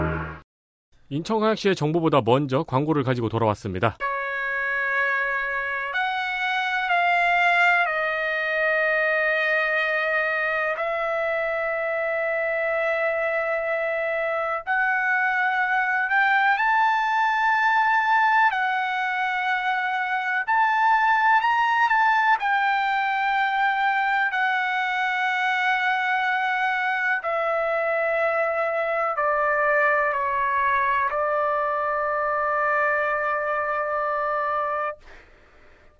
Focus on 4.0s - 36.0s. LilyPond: \new Staff \with { instrumentName = "trumpet" } { \time 4/4 \tempo 4 = 62 cis''2 fis''4 f''4 | dis''2. e''4~ | e''2. fis''4~ | fis''8 g''8 a''2 fis''4~ |
fis''4 a''4 ais''8 a''8 g''4~ | g''4 fis''2. | e''2 d''4 cis''4 | d''1 | }